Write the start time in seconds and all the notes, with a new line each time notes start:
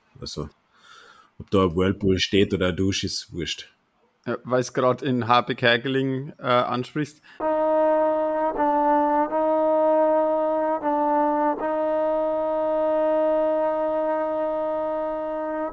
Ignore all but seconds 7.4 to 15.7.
7.40 D#4
8.56 D4
9.29 D#4
10.81 D4
11.59 D#4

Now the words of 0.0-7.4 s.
Also, ob da ein Whirlpool steht oder ein Dusch, ist wurscht. Ja, weil es gerade in Harpe Kerkeling äh, ansprichst.